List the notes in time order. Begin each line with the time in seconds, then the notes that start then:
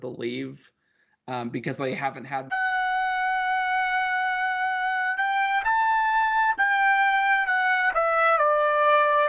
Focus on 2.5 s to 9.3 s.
2.50 F#5
5.17 G5
5.64 A5
6.57 G5
7.46 F#5
7.94 E5
8.38 D5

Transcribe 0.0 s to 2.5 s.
believe um, because they haven't had